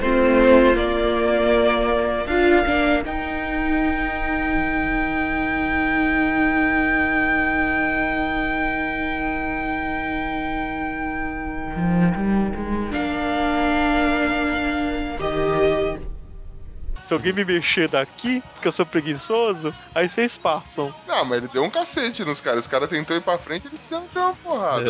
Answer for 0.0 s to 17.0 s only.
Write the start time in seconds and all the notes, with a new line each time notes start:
0.00 A3 C4 F4 C5
0.74 A#3 D5
2.26 D4 F4 A#4 F5
2.66 A#3 D4
3.04 D#4 G5
4.55 D#3
11.76 F3
12.14 G3
12.55 G#3
12.90 A#3 D4 F5
15.18 D#3 G4 D#5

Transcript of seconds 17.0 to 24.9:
Se alguém me mexer daqui, porque eu sou preguiçoso, aí vocês passam. Não, mas ele deu um cacete nos caras. Os caras tentou ir pra frente ele deu, deu uma porrada.